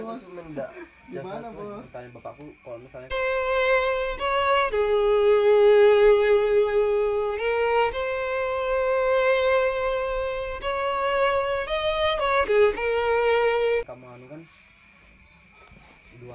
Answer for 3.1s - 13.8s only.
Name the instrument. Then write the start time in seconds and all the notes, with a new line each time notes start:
violin
3.10 C5
4.18 C#5
4.71 G#4
7.38 A#4
7.92 C5
10.61 C#5
11.67 D#5
12.19 C#5
12.47 G#4
12.76 A#4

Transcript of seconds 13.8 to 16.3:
kamu anu kan dua